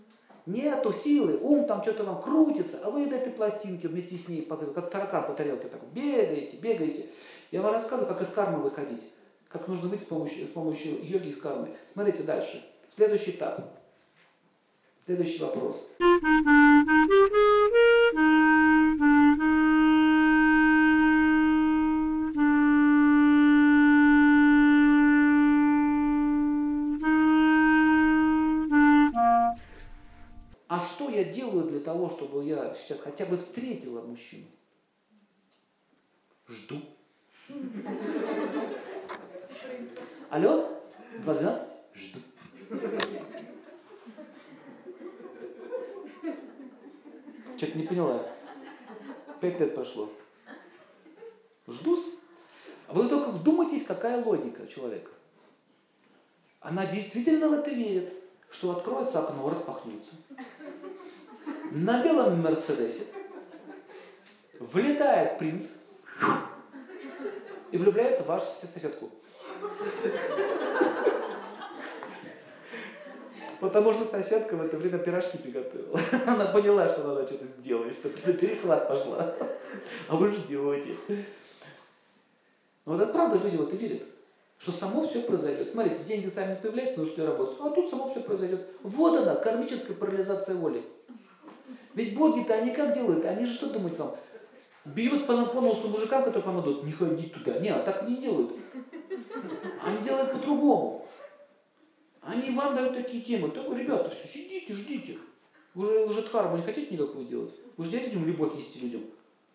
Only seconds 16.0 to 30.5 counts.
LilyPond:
\new Staff \with { instrumentName = "clarinet" } { \time 4/4 \tempo 4 = 142 f'8 dis'8 d'4 dis'8 g'8 gis'4 | ais'4 dis'2 d'4 | dis'1~ | dis'2. d'4~ |
d'1~ | d'1~ | d'2 dis'2~ | dis'2 d'4 ais4 | }